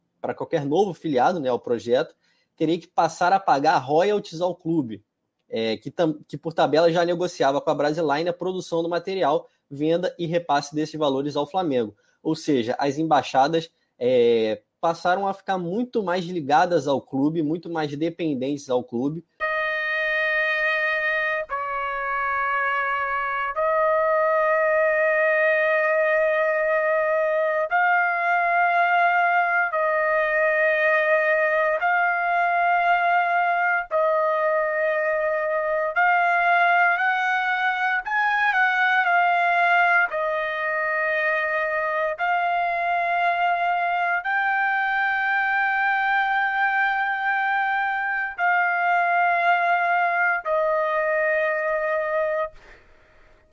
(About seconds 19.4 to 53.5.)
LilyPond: \new Staff \with { instrumentName = "trumpet" } { \time 4/4 \tempo 4 = 58 dis''2 cis''2 | dis''1 | f''2 dis''2 | f''2 dis''2 |
f''4 fis''4 gis''8 fis''8 f''4 | dis''2 f''2 | g''1 | f''2 dis''2 | }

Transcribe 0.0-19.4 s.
para qualquer novo filiado né, ao projeto, teria que passar a pagar royalties ao clube, é, que, que, por tabela já negociava com a Brasiline a produção do material, venda e repasse desses valores ao Flamengo. Ou seja, as embaixadas é, passaram a ficar muito mais ligadas ao clube, muito mais dependentes ao clube